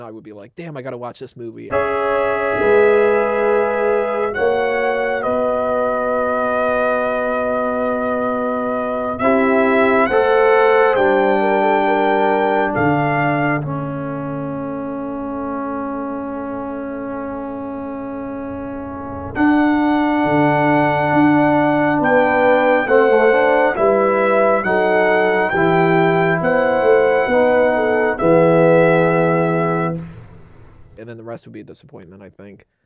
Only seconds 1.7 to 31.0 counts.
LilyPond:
<<
  \new Staff \with { instrumentName = "trumpet" } { \time 4/4 \tempo 4 = 68 e''2. fis''4 | dis''1~ | dis''8 e''4 fis''4 g''4.~ | g''8 f''4 e''2~ e''8~ |
e''1 | fis''2. g''4 | fis''4 e''4 fis''4 g''4 | fis''2 e''2 | }
  \new Staff \with { instrumentName = "horn" } { \time 4/4 cis''4 b'2 cis''4 | b'1~ | b'8 g'4 c''4. ais'16 a'16 ais'8~ | ais'8 a'2.~ a'8~ |
a'1~ | a'2. b'4 | c''4 b'4 a'4 g'4 | c''4 b'8 a'8 gis'2 | }
  \new Staff \with { instrumentName = "trombone" } { \time 4/4 gis'2. fis'4~ | fis'1~ | fis'8 e'4 a'4 d'4.~ | d'4. cis'2~ cis'8~ |
cis'1 | d'1 | c'16 a16 d'8 e'4 dis'4 e'4~ | e'4 dis'4 b2 | }
  \new Staff \with { instrumentName = "tuba" } { \time 4/4 cis'4 gis2 ais4 | b1~ | b8 c'4 a4 g4.~ | g8 d4 a2~ a8~ |
a1 | d'4 d4 d'4 b4 | a4 g4 fis4 e4 | b8 a8 b4 e2 | }
>>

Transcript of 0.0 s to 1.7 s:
I would be like, damn, I got to watch this movie.